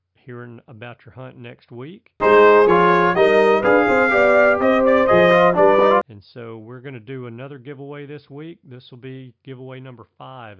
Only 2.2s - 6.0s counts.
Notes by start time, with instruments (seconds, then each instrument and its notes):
2.20 tuba G#3, trombone D#4, horn G#4, trumpet C5
2.66 tuba F3, trombone F4, trumpet C#5
3.14 tuba G3, trombone D#4, horn A#4, trumpet D#5
3.61 tuba D4, trombone G#4, horn B4, trumpet F5
3.87 tuba C4, horn C5
4.09 tuba B3, trombone G4, horn D5
4.59 tuba C4, horn C5, trumpet D#5
4.85 trumpet D5
5.07 tuba F3, trombone G#4, trumpet D#5
5.30 trombone F4
5.54 tuba G3, trombone D4, horn B4, trumpet D5
5.80 trombone D#4
5.90 trombone F4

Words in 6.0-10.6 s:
And so we're going to do another giveaway this week. This will be giveaway number five.